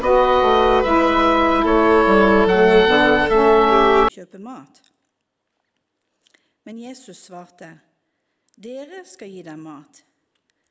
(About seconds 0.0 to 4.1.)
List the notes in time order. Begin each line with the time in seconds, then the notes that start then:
0.00 B3 F#4 B4 D#5
0.41 A3
0.82 G#3 E4 E5
1.62 A3 A4 C#5
2.06 G3
2.46 F#3 A3 F#5
2.85 D3 B3
3.29 A3 C#4 E5
3.69 G4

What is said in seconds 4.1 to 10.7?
kjøpe mat. Men Jesus svarte, Dere skal gi dem mat.